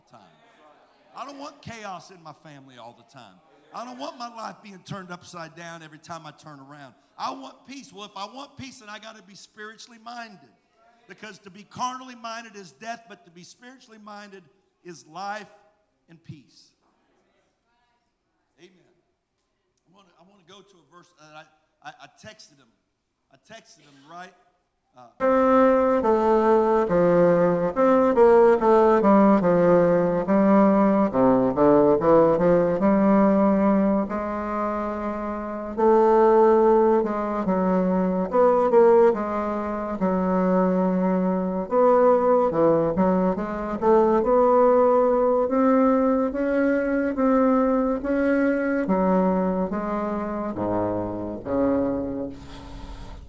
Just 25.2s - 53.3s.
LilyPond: \new Staff \with { instrumentName = "bassoon" } { \time 4/4 \tempo 4 = 71 c'4 a4 f4 c'8 ais8 | a8 g8 f4 g4 c8 d8 | e8 f8 g4. gis4.~ | gis8 a4. gis8 fis4 b8 |
ais8 gis4 fis2 b8~ | b8 e8 fis8 gis8 a8 b4. | c'4 cis'4 c'4 cis'4 | fis4 gis4 gis,4 cis4 | }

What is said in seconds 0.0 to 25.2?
the time. I don't want chaos in my family all the time. I don't want my life being turned upside down every time I turn around. I want peace. Well, if I want peace, then I got to be spiritually minded. Because to be carnally minded is death, but to be spiritually minded is life and peace. Amen. I want to, I go to a verse that I, I, I texted him. I texted him right, uh,